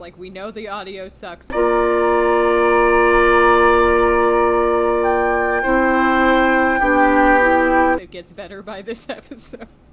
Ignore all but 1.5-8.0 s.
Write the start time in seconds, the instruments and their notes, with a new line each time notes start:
1.50 bassoon A#3, clarinet F4, oboe D5, flute A#5
5.02 flute G5
5.62 bassoon C4, clarinet E4, oboe C5
6.79 bassoon B3, clarinet D4, oboe G4
7.41 clarinet E4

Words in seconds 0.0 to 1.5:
Like we know the audio sucks.